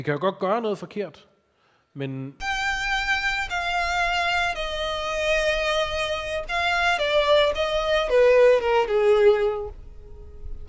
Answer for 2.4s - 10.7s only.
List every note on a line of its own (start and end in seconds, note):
2.40 3.48 G5
3.49 4.54 F5
4.54 6.44 D#5
6.48 6.98 F5
6.98 7.52 D5
7.55 8.09 D#5
8.09 8.60 B4
8.60 8.87 A#4
8.87 9.69 G#4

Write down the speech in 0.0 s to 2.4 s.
kan jo godt gøre noget forkert, men